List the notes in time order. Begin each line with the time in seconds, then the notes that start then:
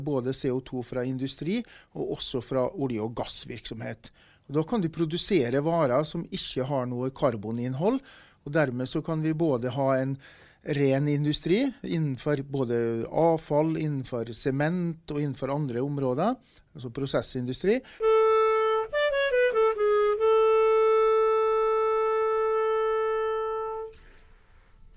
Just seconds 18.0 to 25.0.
18.00 A4
18.92 D5
19.11 C#5
19.31 B4
19.53 A4
19.75 G#4
20.17 A4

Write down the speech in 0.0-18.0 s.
både CO2 fra industri og også fra olje- og gassvirksomhet. Og da kan du produsere varer som ikke har noe karboninnhold. og Dermed så kan vi både ha en ren industri innenfor både avfall, innenfor sement og innenfor andre områder, altså prosessindustri.